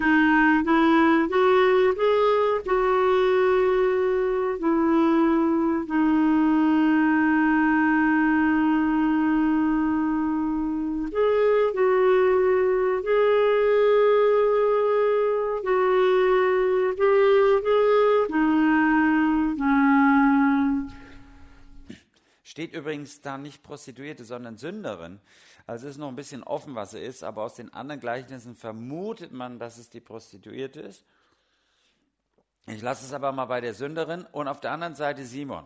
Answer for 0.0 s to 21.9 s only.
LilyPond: \new Staff \with { instrumentName = "clarinet" } { \time 4/4 \tempo 4 = 92 dis'4 e'4 fis'4 gis'4 | fis'2. e'4~ | e'4 dis'2.~ | dis'1~ |
dis'4 gis'4 fis'2 | gis'1 | fis'2 g'4 gis'4 | dis'2 cis'2 | }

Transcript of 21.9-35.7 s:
steht übrigens da nicht Prostituierte, sondern Sünderin. Also ist noch ein bisschen offen, was sie ist, aber aus den anderen Gleichnissen vermutet man, dass es die Prostituierte ist. Ich lasse es aber mal bei der Sünderin und auf der anderen Seite Simon.